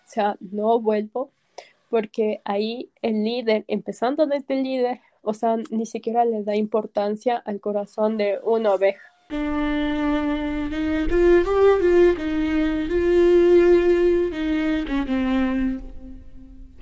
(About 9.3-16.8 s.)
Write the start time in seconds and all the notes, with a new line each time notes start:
9.30 D4
10.71 D#4
11.10 F4
11.45 G4
11.80 F4
12.17 D#4
12.88 F4
14.31 D#4
14.88 C#4
15.06 C4